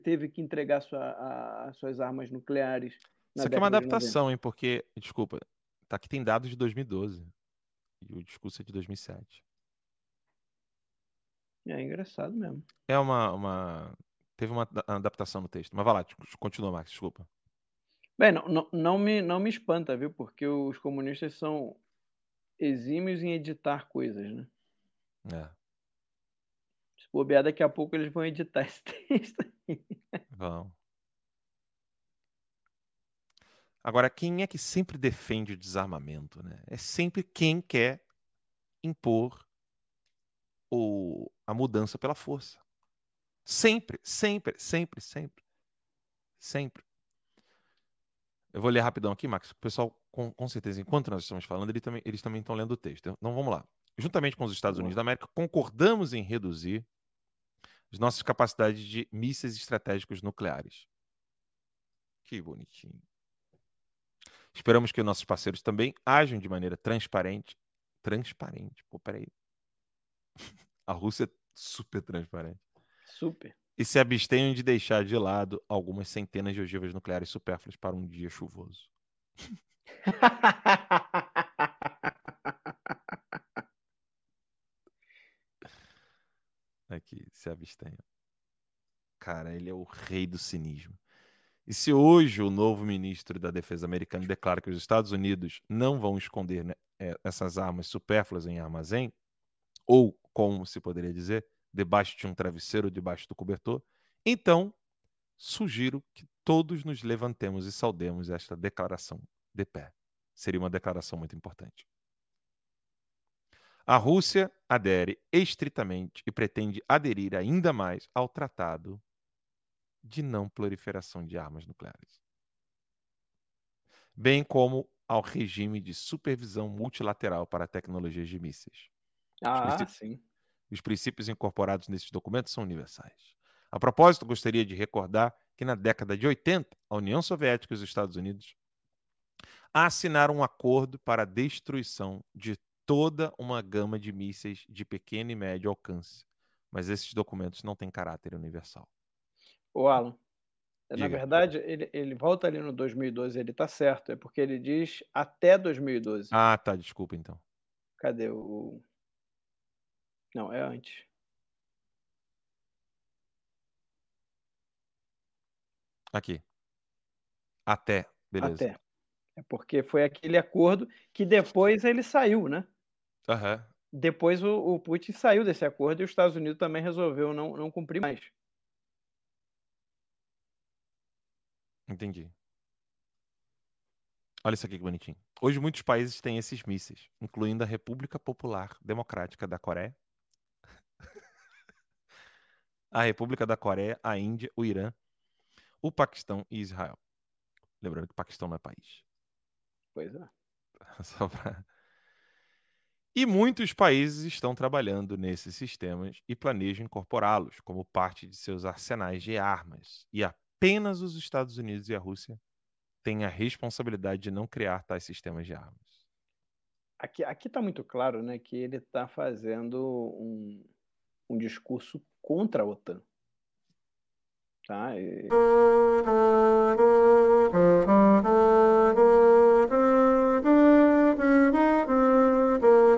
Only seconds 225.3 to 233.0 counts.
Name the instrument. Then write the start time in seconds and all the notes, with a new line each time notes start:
bassoon
225.30 A#3
226.05 A3
226.76 A#3
227.52 F3
227.85 G3
228.23 A3
228.94 A#3
229.69 C4
230.43 D4
231.17 C#4
231.52 D#4
231.87 C4
232.61 A#3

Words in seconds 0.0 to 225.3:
teve que entregar sua, a, as suas armas nucleares. Isso aqui é uma adaptação, hein? Porque, desculpa, tá aqui tem dados de 2012 e o discurso é de 2007. É engraçado mesmo. É uma, uma Teve uma adaptação no texto. Mas vai lá, continua, Max, desculpa. Bem, não, não, não, me, não me espanta, viu? Porque os comunistas são exímios em editar coisas, né? É. Bobear, daqui a pouco eles vão editar esse texto aí. Vão. Agora, quem é que sempre defende o desarmamento? Né? É sempre quem quer impor o, a mudança pela força. Sempre, sempre, sempre, sempre. Sempre. Eu vou ler rapidão aqui, Max. O pessoal, com, com certeza, enquanto nós estamos falando, ele também, eles também estão lendo o texto. Então vamos lá. Juntamente com os Estados Unidos da América, concordamos em reduzir as nossas capacidades de mísseis estratégicos nucleares. Que bonitinho. Esperamos que nossos parceiros também ajam de maneira transparente. Transparente. Pô, peraí. A Rússia é super transparente. Super. E se abstenham de deixar de lado algumas centenas de ogivas nucleares supérfluas para um dia chuvoso. Aqui, se abstenham. Cara, ele é o rei do cinismo. E se hoje o novo ministro da Defesa americano declara que os Estados Unidos não vão esconder né, é, essas armas supérfluas em armazém, ou, como se poderia dizer, debaixo de um travesseiro, debaixo do cobertor, então sugiro que todos nos levantemos e saudemos esta declaração de pé. Seria uma declaração muito importante. A Rússia adere estritamente e pretende aderir ainda mais ao Tratado de não proliferação de armas nucleares, bem como ao regime de supervisão multilateral para tecnologias de mísseis. Ah, os sim. Os princípios incorporados nesses documentos são universais. A propósito, gostaria de recordar que na década de 80, a União Soviética e os Estados Unidos assinaram um acordo para a destruição de toda uma gama de mísseis de pequeno e médio alcance, mas esses documentos não têm caráter universal. O Alan, Diga. na verdade, ele, ele volta ali no 2012, ele está certo, é porque ele diz até 2012. Ah, tá, desculpa então. Cadê o. Não, é antes. Aqui. Até, beleza. Até. É porque foi aquele acordo que depois ele saiu, né? Uhum. Depois o, o Putin saiu desse acordo e os Estados Unidos também resolveu não, não cumprir mais. Entendi. Olha isso aqui que bonitinho. Hoje muitos países têm esses mísseis, incluindo a República Popular Democrática da Coreia, a República da Coreia, a Índia, o Irã, o Paquistão e Israel. Lembrando que o Paquistão não é país. Pois é. Só pra... E muitos países estão trabalhando nesses sistemas e planejam incorporá-los como parte de seus arsenais de armas. E apenas os Estados Unidos e a Rússia têm a responsabilidade de não criar tais sistemas de armas. Aqui está muito claro né, que ele está fazendo um, um discurso contra a OTAN. Tá?